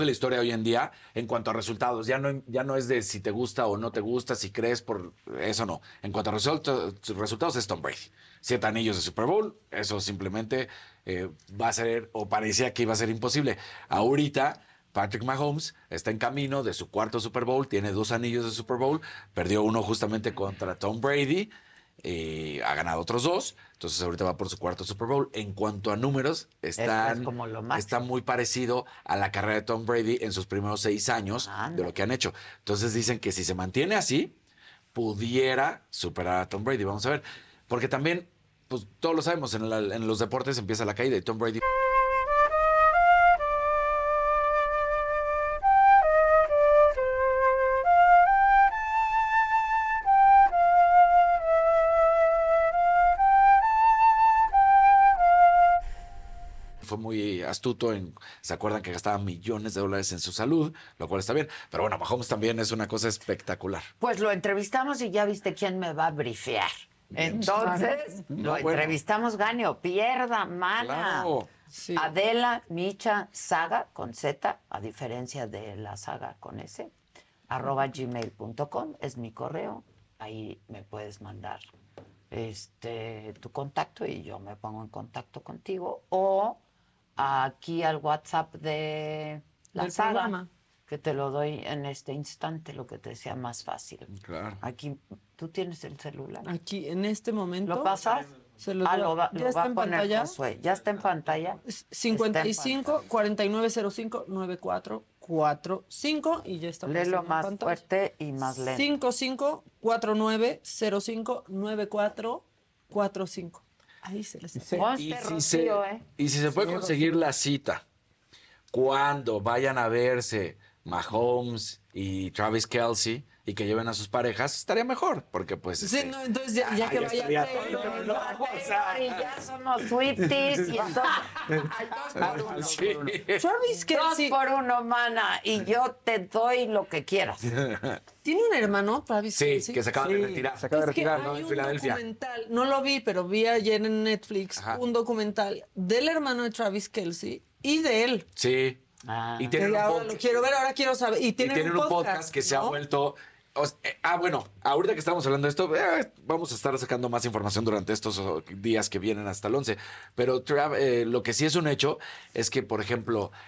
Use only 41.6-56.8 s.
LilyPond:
\new Staff \with { instrumentName = "flute" } { \time 4/4 \tempo 4 = 135 c''4. d''8 dis''4 f''4 | d''1~ | d''4 g''4 dis''4 d''4 | c''2 f''4 g''4 |
a''2. g''4 | f''2 e''2~ | e''4 f''4 g''4 a''4~ | a''4 g''4. f''4. | }